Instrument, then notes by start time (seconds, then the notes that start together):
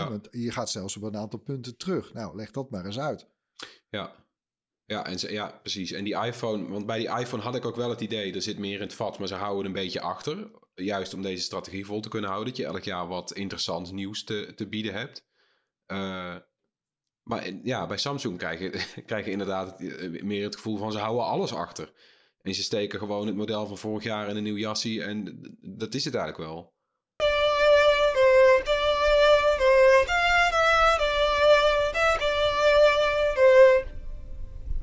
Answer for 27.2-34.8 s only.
violin
27.20 D5
28.14 C5
28.66 D5
29.58 C5
30.07 F5
30.51 E5
30.98 D5
31.94 E5
32.19 D5
33.35 C5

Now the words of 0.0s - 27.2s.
Ja. Want je gaat zelfs op een aantal punten terug. Nou, leg dat maar eens uit. Ja. Ja, en ze, ja, precies. En die iPhone, want bij die iPhone had ik ook wel het idee, er zit meer in het vat, maar ze houden het een beetje achter. Juist om deze strategie vol te kunnen houden, dat je elk jaar wat interessants nieuws te, te bieden hebt. Eh, maar ja, bij Samsung krijg je, krijg je inderdaad het- meer het gevoel van ze houden alles achter. En ze steken gewoon het model van vorig jaar in een nieuw jassie en dat is het eigenlijk wel.